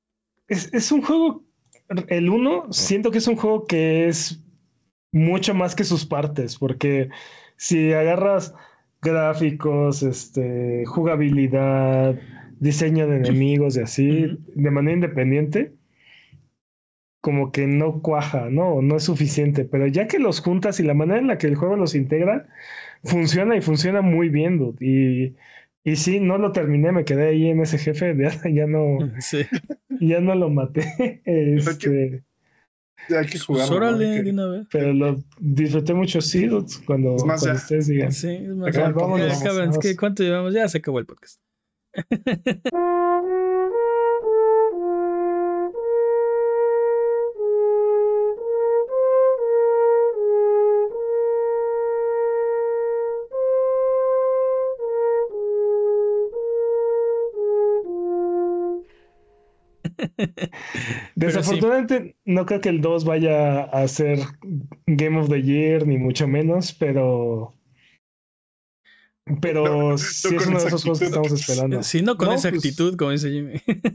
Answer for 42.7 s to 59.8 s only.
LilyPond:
\new Staff \with { instrumentName = "horn" } { \time 4/4 \tempo 4 = 119 f'4 fis'4 ais'4 a'4 | f'2 ais'2~ | ais'4~ ais'16 gis'2 ais'8.~ | ais'16 c''4 ais'4. gis'4~ gis'16~ |
gis'16 ais'2.~ ais'8.~ | ais'4 c''2. | ais'4 gis'2 ais'4~ | ais'4 gis'4 f'2 | }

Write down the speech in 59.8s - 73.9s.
Desafortunadamente, no creo que el 2 vaya a ser Game of the Year, ni mucho menos, pero. Pero No, no sí es uno de esos juegos que estamos esperando. Si no con No, esa pues- actitud, como dice Jimmy.